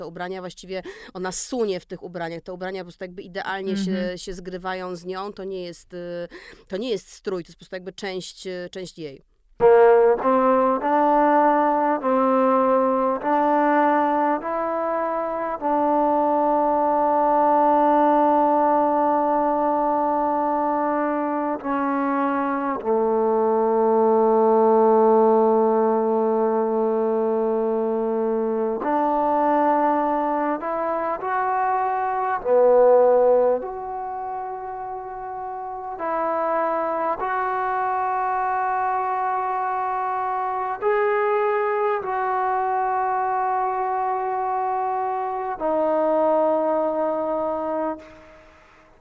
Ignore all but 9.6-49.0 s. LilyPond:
\new Staff \with { instrumentName = "trombone" } { \time 4/4 \tempo 4 = 50 ais8 c'8 d'4 c'4 d'4 | e'4 d'2.~ | d'2 cis'4 a4~ | a1 |
d'4. e'8 fis'4 b4 | fis'2 e'4 fis'4~ | fis'2 gis'4 fis'4~ | fis'2 dis'2 | }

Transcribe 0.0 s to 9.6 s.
Te ubrania właściwie, ona sunie w tych ubraniach. Te ubrania po prostu jakby idealnie -hmm. się, mhm. się zgrywają z nią. To nie jest, to nie jest strój, to jest po prostu jakby część, część jej.